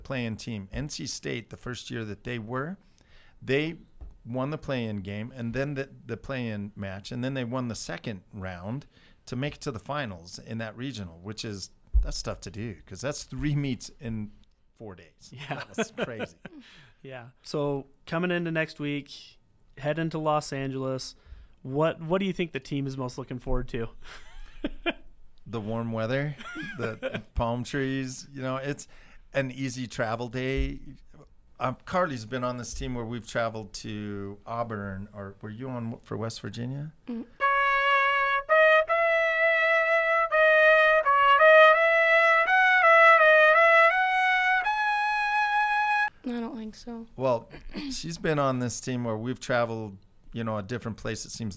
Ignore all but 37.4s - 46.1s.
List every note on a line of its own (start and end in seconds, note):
37.40 38.44 C#5
38.48 38.85 D#5
38.88 40.30 E5
40.30 41.02 D#5
41.04 41.39 C#5
41.39 41.73 D#5
41.73 42.46 E5
42.46 42.82 F#5
42.82 43.18 E5
43.18 43.54 D#5
43.54 43.90 E5
43.90 44.62 F#5
44.64 46.08 G#5